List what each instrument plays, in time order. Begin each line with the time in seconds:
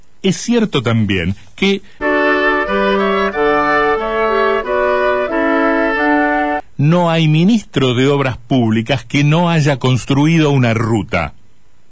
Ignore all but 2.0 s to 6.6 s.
2.00 bassoon D4, clarinet F#4, oboe A4, flute D5
2.66 bassoon G3, clarinet G4, oboe B4
2.98 oboe C#5, flute E5
3.31 bassoon D3, clarinet A4, oboe D5, flute F#5
3.95 bassoon A3, oboe C#5, flute E5
4.28 clarinet G4
4.62 bassoon B3, clarinet F#4, oboe B4, flute D5
5.27 bassoon C#4, clarinet E4, oboe A4, flute E5
5.94 clarinet D4, bassoon D4, flute F#5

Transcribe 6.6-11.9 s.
no hay ministro de Obras Públicas que no haya construido una ruta